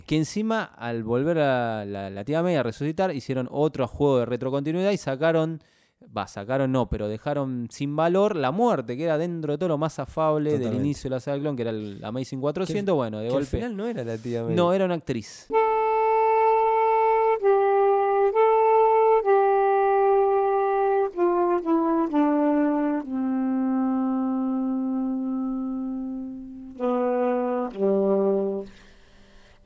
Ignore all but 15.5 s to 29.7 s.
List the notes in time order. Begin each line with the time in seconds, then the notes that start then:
15.50 A4
17.38 G4
18.32 A4
19.21 G4
21.13 F4
21.61 E4
22.08 D4
23.02 C4
26.76 B3
27.70 G3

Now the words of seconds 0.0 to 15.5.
Que encima, al volver a la, la tía May a resucitar, hicieron otro juego de retrocontinuidad y sacaron Va, sacaron no, pero dejaron sin valor la muerte, que era dentro de todo lo más afable del inicio de la saga del clon, que era el Amazing 400. bueno, de Que al golpe. final no era la tía May. No, era una actriz.